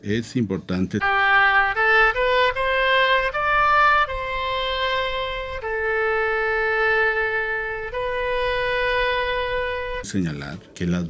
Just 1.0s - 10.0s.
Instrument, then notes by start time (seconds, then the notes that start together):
oboe
1.00 G4
1.75 A4
2.14 B4
2.55 C5
3.33 D5
4.07 C5
5.62 A4
7.92 B4